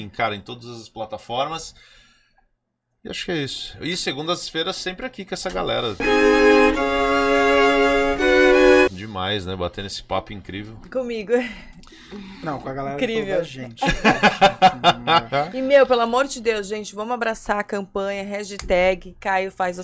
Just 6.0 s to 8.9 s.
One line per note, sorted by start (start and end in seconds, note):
6.00 6.74 C4
6.00 6.77 D#4
6.00 6.73 G#4
6.00 6.71 G#5
6.73 8.17 C#4
6.73 8.18 G#4
6.73 8.16 C#5
6.73 8.18 F5
8.17 8.87 D4
8.17 8.87 F#4
8.17 8.87 B4
8.17 8.53 F#5
8.53 8.87 G#5